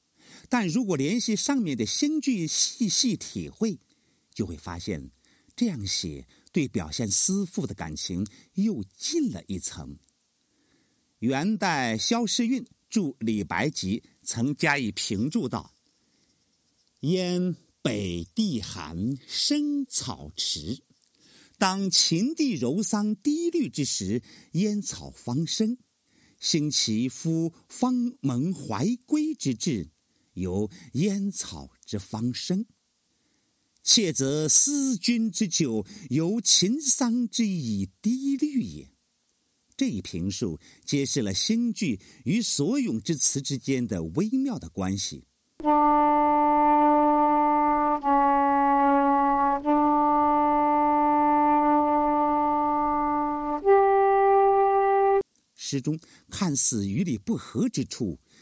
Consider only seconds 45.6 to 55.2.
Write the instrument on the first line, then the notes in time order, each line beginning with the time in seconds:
saxophone
45.60 D4
47.99 C#4
49.60 D4
53.61 G4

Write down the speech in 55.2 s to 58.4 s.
诗中看似与理不合之处，